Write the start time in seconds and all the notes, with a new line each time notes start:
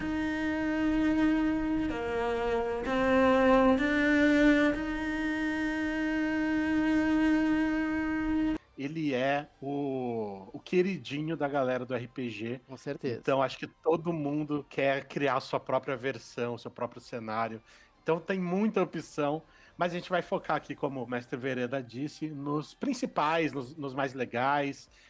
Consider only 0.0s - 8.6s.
0.00 D#4
1.89 A#3
2.85 C4
3.78 D4
4.74 D#4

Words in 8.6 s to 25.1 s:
ele é o, o queridinho da galera do RPG. Com certeza. Então acho que todo mundo quer criar sua própria versão, seu próprio cenário. Então tem muita opção. Mas a gente vai focar aqui, como o mestre Vereda disse, nos principais, nos, nos mais legais,